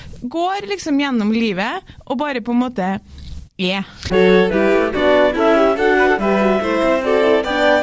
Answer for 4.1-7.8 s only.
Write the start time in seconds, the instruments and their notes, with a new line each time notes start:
4.10 cello F#3, horn F#4, violin A4, clarinet C#5
4.49 cello G3, horn E4, violin G4, clarinet B4
4.72 cello A3
4.92 cello B3, horn D4, violin F#4, clarinet D5
5.32 cello C#4, violin E4, horn A4, clarinet E5
5.56 horn G4
5.75 cello D4, horn F#4, violin A4, clarinet F#5
5.98 violin B4
6.08 violin A4
6.18 cello G3, horn G4, violin B4, clarinet E5
6.40 horn F#4
6.59 cello A3, horn E4, violin C5
6.82 cello C4
7.03 horn F#4, violin A4, clarinet D5
7.22 horn E4
7.43 cello B3, horn D4, violin D5, clarinet G5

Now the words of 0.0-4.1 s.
Går liksom gjennom livet og bare på en måte er.